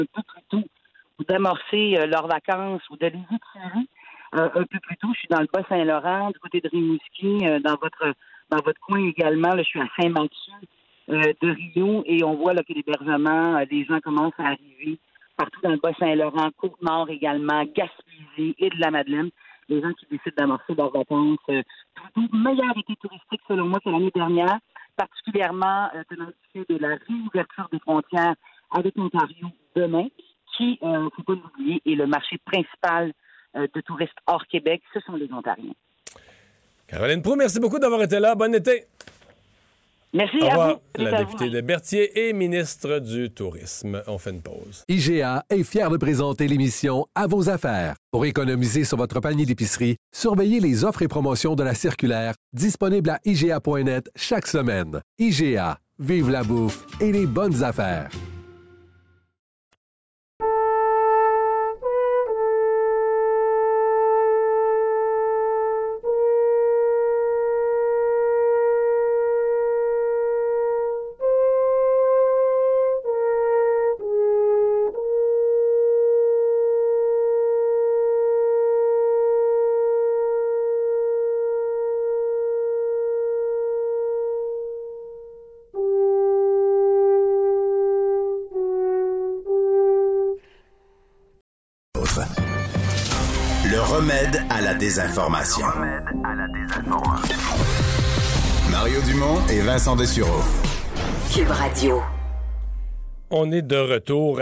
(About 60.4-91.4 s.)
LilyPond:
\new Staff \with { instrumentName = "horn" } { \time 4/4 \tempo 4 = 64 a'4. b'8 a'2~ | a'2 ais'2~ | ais'2.~ ais'8 c''8~ | c''4. ais'4 gis'4 ais'8~ |
ais'1~ | ais'1~ | ais'2. g'4~ | g'2 fis'4 g'4 | }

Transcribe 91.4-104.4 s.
Le remède à la désinformation. Mario Dumont et Vincent Dessureau. Cube Radio. On est de retour.